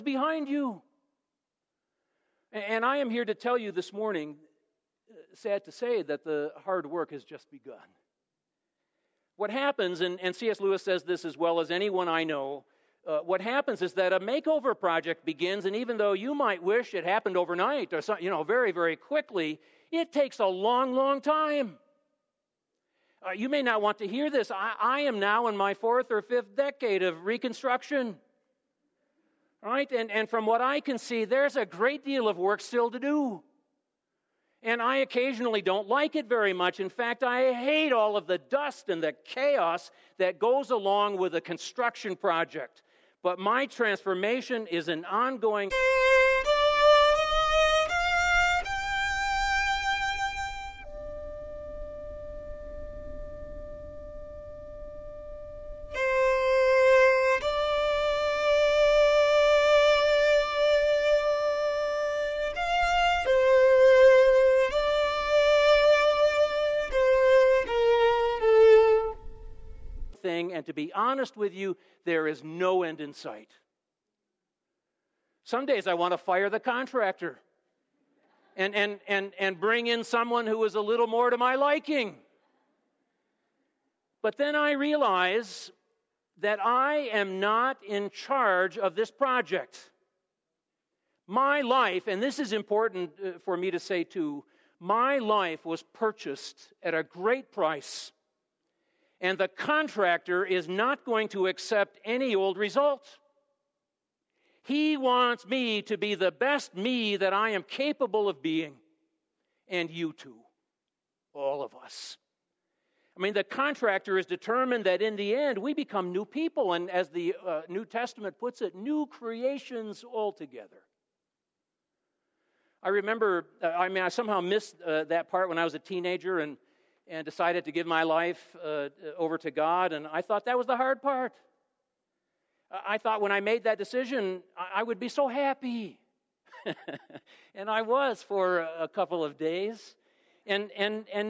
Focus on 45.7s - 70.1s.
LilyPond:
\new Staff \with { instrumentName = "violin" } { \time 4/4 \tempo 4 = 82 c''4 d''4 dis''4 f''4 | g''2. d''4~ | d''1~ | d''2 c''2 |
d''1~ | d''2. f''4 | c''2 d''2~ | d''4 c''4 ais'4 a'4 | }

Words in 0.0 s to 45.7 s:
behind you. And I am here to tell you this morning, uh, sad to say, that the hard work has just begun. What happens, and, and C.S. Lewis says this as well as anyone I know, uh, what happens is that a makeover project begins, and even though you might wish it happened overnight or you know, very, very quickly, it takes a long, long time. Uh, you may not want to hear this. I, I am now in my fourth or fifth decade of Reconstruction. Right? And, and from what I can see, there's a great deal of work still to do. And I occasionally don't like it very much. In fact, I hate all of the dust and the chaos that goes along with a construction project. But my transformation is an ongoing